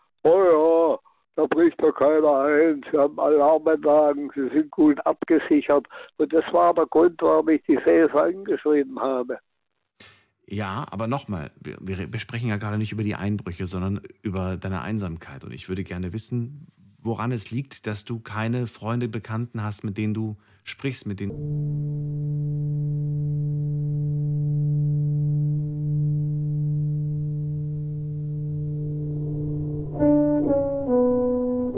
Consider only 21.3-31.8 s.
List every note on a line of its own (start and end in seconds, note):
21.30 29.98 D3
29.98 30.42 D4
30.46 30.86 C#4
30.86 31.73 B3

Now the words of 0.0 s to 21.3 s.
oh ja, da bricht doch keiner ein, sie haben Alarmanlagen, sie sind gut abgesichert. Und das war der Grund, warum ich die Saison angeschrieben habe. Ja, aber nochmal, wir, wir sprechen ja gerade nicht über die Einbrüche, sondern über deine Einsamkeit. Und ich würde gerne wissen, woran es liegt, dass du keine Freunde, Bekannten hast, mit denen du sprichst, mit denen